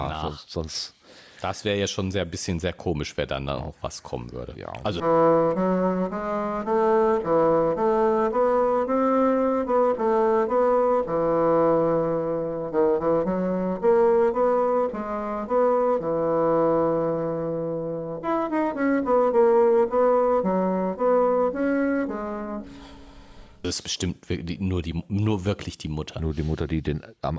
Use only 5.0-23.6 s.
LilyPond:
\new Staff \with { instrumentName = "bassoon" } { \time 4/4 \tempo 4 = 109 e4 fis4 gis4 a4 | e4 a4 b4 c'4~ | c'8 b8 a4 b4 e4~ | e2 dis8 e8 fis4 |
ais4 b4 gis4 b4 | e1 | e'8 dis'8 cis'8 b8 ais4 b4 | fis4 b4 cis'4 gis4 | }